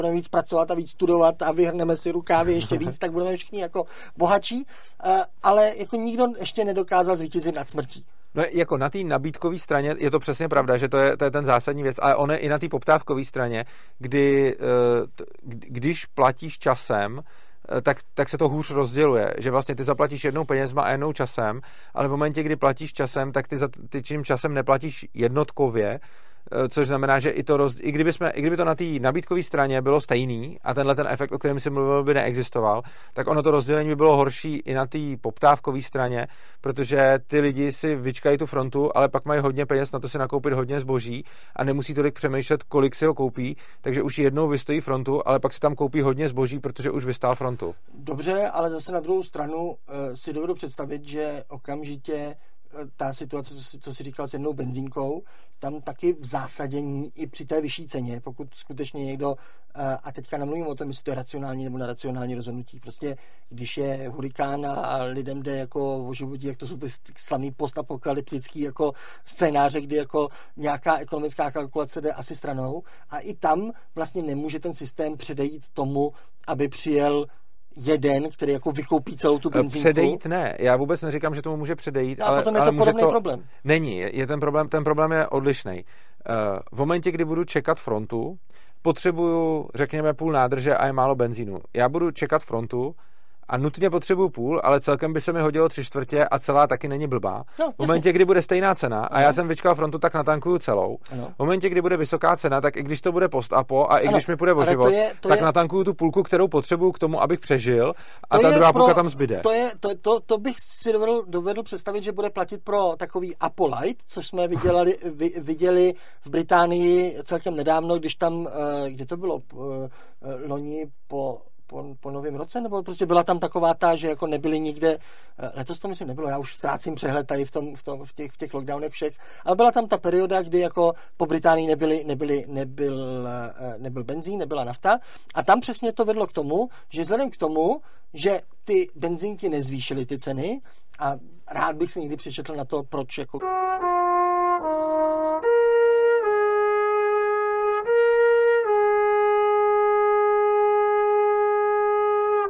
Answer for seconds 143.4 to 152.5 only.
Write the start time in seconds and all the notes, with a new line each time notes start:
143.40 F#4
143.80 F4
144.61 D#4
145.42 A#4
146.22 G#4
147.85 A#4
148.64 G#4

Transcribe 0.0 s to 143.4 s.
budeme víc pracovat a víc studovat a vyhrneme si rukávy ještě víc, tak budeme všichni jako bohatší, eh, ale jako nikdo ještě nedokázal zvítězit nad smrtí. No jako na té nabídkové straně je to přesně pravda, že to je, to je ten zásadní věc, ale on je i na té poptávkové straně, kdy eh, když platíš časem, tak, tak se to hůř rozděluje, že vlastně ty zaplatíš jednou penězma a jednou časem, ale v momentě, kdy platíš časem, tak ty, za, ty tím časem neplatíš jednotkově, Eh, což znamená, že i, to roz, i, kdyby jsme, i kdyby to na té nabídkové straně bylo stejný a tenhle ten efekt, o kterém jsem mluvil, by neexistoval, tak ono to rozdělení by bylo horší i na té poptávkové straně, protože ty lidi si vyčkají tu frontu, ale pak mají hodně peněz na to si nakoupit hodně zboží a nemusí tolik přemýšlet, kolik si ho koupí, takže už jednou vystojí frontu, ale pak si tam koupí hodně zboží, protože už vystál frontu. Dobře, ale zase na druhou stranu uh, si dovedu představit, že okamžitě ta situace, co, co si říkal s jednou benzínkou, tam taky v zásadě i při té vyšší ceně, pokud skutečně někdo, a teďka nemluvím o tom, jestli to je racionální nebo neracionální rozhodnutí, prostě když je hurikán a lidem jde jako o životí, jak to jsou ty slavný postapokalyptický jako scénáře, kdy jako nějaká ekonomická kalkulace jde asi stranou a i tam vlastně nemůže ten systém předejít tomu, aby přijel jeden, který jako vykoupí celou tu benzínku. Předejít ne, já vůbec neříkám, že tomu může předejít, no, ale, potom je ale to podobný to... problém. Není, je ten problém, ten problém je odlišný. Uh, v momentě, kdy budu čekat frontu, potřebuju, řekněme, půl nádrže a je málo benzínu. Já budu čekat frontu, a nutně potřebuju půl, ale celkem by se mi hodilo tři čtvrtě a celá taky není blbá. No, v momentě, kdy bude stejná cena a já jsem vyčkal frontu, tak natankuju celou. Ano. V momentě, kdy bude vysoká cena, tak i když to bude post a po a i ano. když mi půjde o život, to je, to tak je... natankuju tu půlku, kterou potřebuju k tomu, abych přežil a to ta druhá pro... půlka tam zbyde. To, je, to, to, to bych si dovedl, dovedl představit, že bude platit pro takový Apolite, což jsme viděli, viděli v Británii celkem nedávno, když tam, eh, kde to bylo, eh, loni po po, po novém roce, nebo prostě byla tam taková ta, že jako nebyly nikde, eh, letos to myslím nebylo, já už ztrácím přehled tady v, tom, v, tom, v, těch, v těch lockdownech všech, ale byla tam ta perioda, kdy jako po Británii nebyly, nebyly, nebyl, eh, nebyl benzín, nebyla nafta. A tam přesně to vedlo k tomu, že vzhledem k tomu, že ty benzínky nezvýšily ty ceny a rád bych si někdy přečetl na to, proč jako